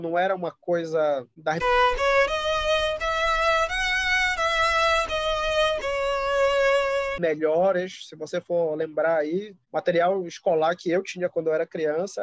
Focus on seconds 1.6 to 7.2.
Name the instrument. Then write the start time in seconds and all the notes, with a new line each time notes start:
violin
1.60 B4
1.97 C#5
2.27 D#5
3.00 E5
3.69 F#5
4.36 E5
5.09 D#5
5.81 C#5